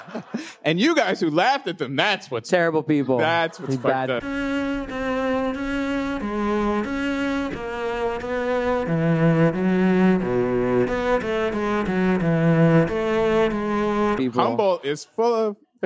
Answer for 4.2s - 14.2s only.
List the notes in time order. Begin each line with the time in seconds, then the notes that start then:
4.21 C#4
4.89 C4
5.55 C#4
6.21 G#3
6.84 C#4
7.54 A#3
8.20 B3
8.86 E3
9.53 F#3
10.22 B2
10.87 B3
11.22 A3
11.52 G#3
11.87 F#3
12.21 E3
12.88 A3
13.51 G#3